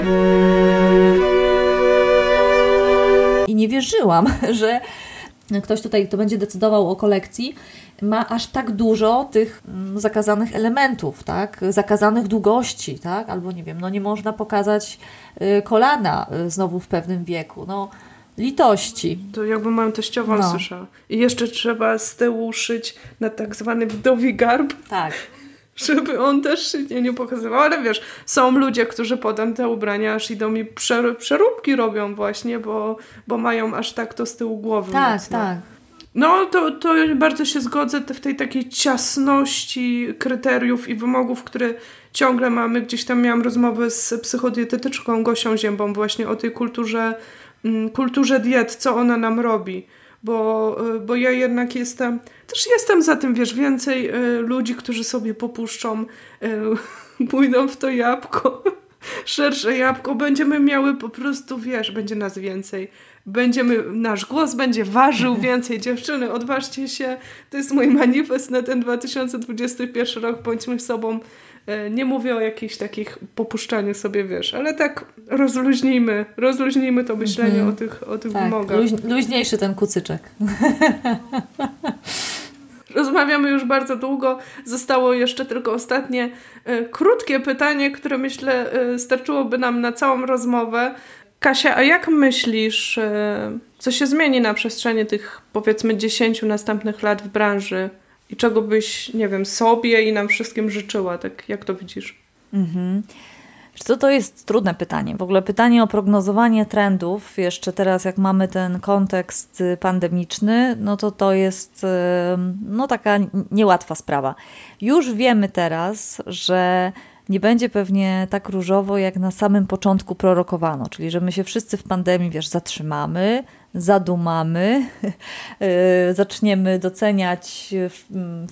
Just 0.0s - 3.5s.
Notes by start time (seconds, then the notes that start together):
0.00 F#3 F#4 A#4 C#5
1.16 B3 B4 D5
2.35 G4